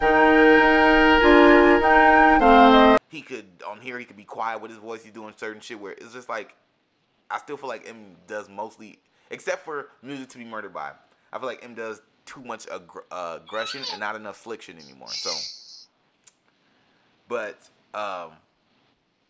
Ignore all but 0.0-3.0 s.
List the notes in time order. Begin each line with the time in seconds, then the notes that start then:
0.00 D#3 D#4 A#4 G5
0.58 D#4
1.19 D4 F4 G#5
1.79 D#4 G5
2.39 A3 C4 C5 F5
2.71 D#5